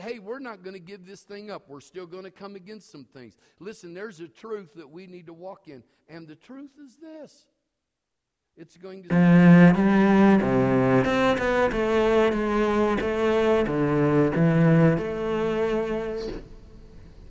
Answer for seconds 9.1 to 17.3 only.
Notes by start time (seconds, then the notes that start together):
9.10 F3
9.74 G3
10.41 C3
11.04 C4
11.38 B3
11.71 A3
12.32 G#3
13.00 A3
13.66 D3
14.35 E3
14.97 A3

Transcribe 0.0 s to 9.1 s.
hey, we're not going to give this thing up. We're still going to come against some things. Listen, there's a truth that we need to walk in. And the truth is this it's going to